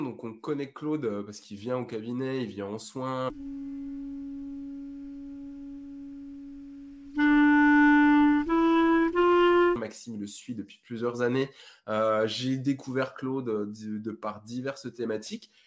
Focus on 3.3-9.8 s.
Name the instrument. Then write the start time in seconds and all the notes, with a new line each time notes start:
clarinet
3.30 C#4
7.16 D4
8.45 E4
9.12 F4